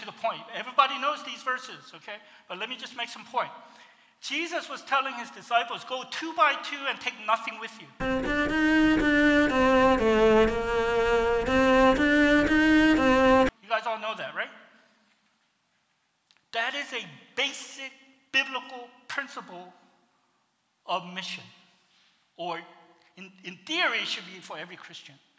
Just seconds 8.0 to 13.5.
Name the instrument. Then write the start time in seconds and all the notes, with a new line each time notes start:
cello
8.00 C4
8.26 D4
8.49 D#4
9.00 D4
9.50 C4
9.98 A3
10.48 A#3
11.46 C4
11.96 D4
12.47 D#4
12.97 C4